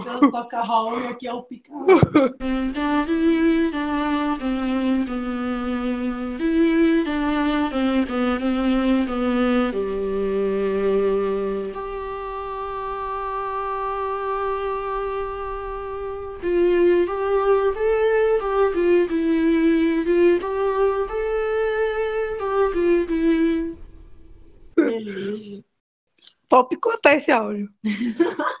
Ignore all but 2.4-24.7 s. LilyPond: \new Staff \with { instrumentName = "viola" } { \time 4/4 \tempo 4 = 90 c'8 d'8 e'4 d'4 c'4 | b2 e'4 d'4 | c'8 b8 c'4 b4 g4~ | g2 g'2~ |
g'1~ | g'4 f'4 g'4 a'4 | g'8 f'8 e'4. f'8 g'4 | a'2 g'8 f'8 e'4 | }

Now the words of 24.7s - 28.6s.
Beleza. Pode picotar esse áudio.